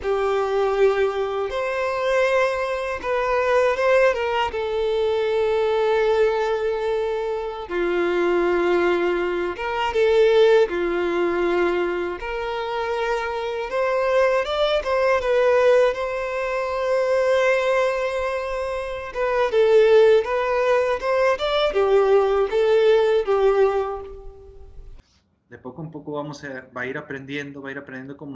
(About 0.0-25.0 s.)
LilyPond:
\new Staff \with { instrumentName = "violin" } { \time 4/4 \tempo 4 = 80 g'2 c''2 | b'4 c''8 ais'8 a'2~ | a'2~ a'16 f'4.~ f'16~ | f'8. ais'8 a'4 f'4.~ f'16~ |
f'16 ais'2 c''4 d''8 c''16~ | c''16 b'4 c''2~ c''8.~ | c''4. b'8 a'4 b'4 | c''8 d''8 g'4 a'4 g'4 | }